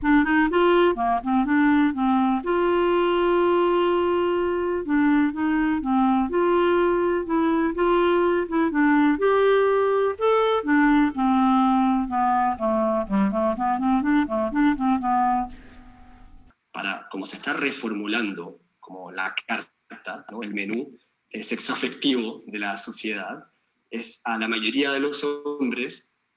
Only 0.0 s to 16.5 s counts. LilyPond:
\new Staff \with { instrumentName = "clarinet" } { \time 4/4 \tempo 4 = 124 d'8 dis'8 f'4 ais8 c'8 d'4 | c'4 f'2.~ | f'2 d'4 dis'4 | c'4 f'2 e'4 |
f'4. e'8 d'4 g'4~ | g'4 a'4 d'4 c'4~ | c'4 b4 a4 g8 a8 | b8 c'8 d'8 a8 d'8 c'8 b4 | }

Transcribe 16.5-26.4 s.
para, como se está reformulando como la carta, ¿no? el menú el sexo afectivo de la sociedad, es a la mayoría de los hombres